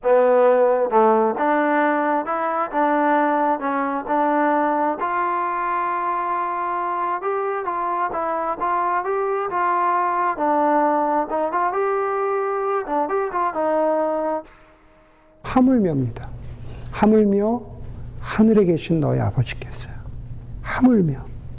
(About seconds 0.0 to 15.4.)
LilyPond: \new Staff \with { instrumentName = "trombone" } { \time 4/4 \tempo 4 = 133 b2 a4 d'4~ | d'4 e'4 d'2 | cis'4 d'2 f'4~ | f'1 |
g'4 f'4 e'4 f'4 | g'4 f'2 d'4~ | d'4 dis'8 f'8 g'2~ | g'8 d'8 g'8 f'8 dis'2 | }